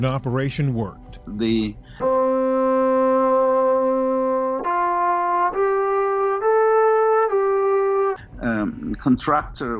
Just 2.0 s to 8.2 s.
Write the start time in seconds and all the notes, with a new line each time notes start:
2.00 C4
4.64 F4
5.53 G4
6.41 A4
7.29 G4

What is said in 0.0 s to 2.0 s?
operation worked. The